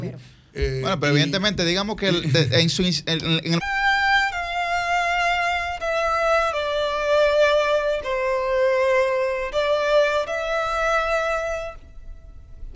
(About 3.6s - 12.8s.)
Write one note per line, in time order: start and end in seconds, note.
3.60 4.31 G5
4.31 5.80 F5
5.80 6.53 E5
6.53 8.01 D5
8.03 9.51 C5
9.52 10.26 D5
10.26 11.74 E5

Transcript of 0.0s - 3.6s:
alcalde. Eh, Bueno, pero y- evidentemente, digamos que el- de- en, su ins- en- en el